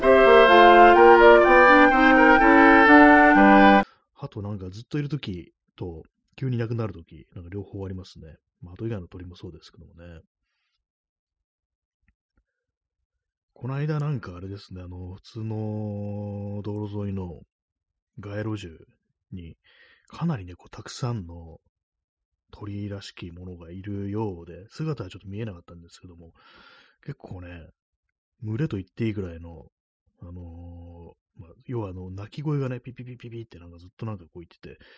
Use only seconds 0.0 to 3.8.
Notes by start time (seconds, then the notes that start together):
0.00 C4 G4 C5 E5
0.24 A#3
0.47 A3 F4 F5
0.94 A#3 A#4 G5
1.19 D5
1.40 B3 D5 G5
1.67 D4
1.90 C4 D#4 C5
2.16 A#4
2.38 C#4 E4 A4
2.85 D4 F#5
3.34 G3 B4 G5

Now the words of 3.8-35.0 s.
鳩なんかずっといるときと、急にいなくなるとき、なんか両方ありますね。まあ、鳩以外の鳥もそうですけどもね。この間なんかあれですね、あの、普通の道路沿いの街路樹に、かなりね、こう、たくさんの鳥らしきものがいるようで、姿はちょっと見えなかったんですけども、結構ね、群れと言っていいぐらいの、あの、まあ、要はあの、鳴き声がね、ピピピピピってなんかずっとなんかこう言ってて、